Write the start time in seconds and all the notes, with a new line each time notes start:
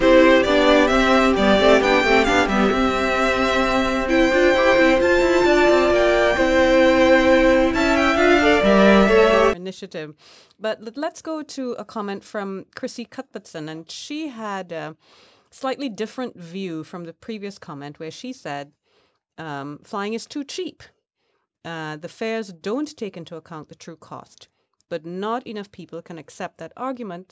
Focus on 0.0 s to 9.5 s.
0.00 C4 E4 G4 C5
0.43 B3 D4 D5
0.87 C4 E5
1.36 G3 B3 D5
1.59 A3 C4
1.81 B3 D4 G5
2.04 A3 C4
2.24 B3 D4 F5
2.47 G3 B3 E5
2.72 C4
4.08 E4 C5 G5
4.32 D4 F4
4.54 E4 G4
4.77 C4 E4
4.97 F4 A5
5.21 E4
5.45 D4 D5
5.69 C4
5.90 A#3 G5
6.36 C4 E4 C5
7.73 C#4 E5 A5
7.95 G5
8.15 D4 F4 F5
8.41 A4 D5
8.62 G3 A#4 E5
9.07 A3 A4 C#5
9.31 G4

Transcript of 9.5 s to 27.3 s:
initiative. But let- let's go to a comment from Chrissy Cuthbertson, and she had a slightly different view from the previous comment, where she said um, flying is too cheap. Uh, the fares don't take into account the true cost, but not enough people can accept that argument,